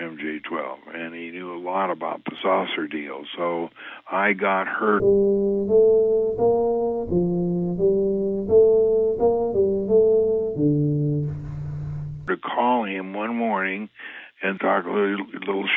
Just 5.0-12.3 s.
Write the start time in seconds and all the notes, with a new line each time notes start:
5.00 G3
5.67 A3
6.37 A#3
7.10 F3
7.77 G3
8.48 A3
9.19 A#3
9.53 G3
9.87 A3
10.55 D3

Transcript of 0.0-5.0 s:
MJ12 and he knew a lot about the saucer deal. So I got her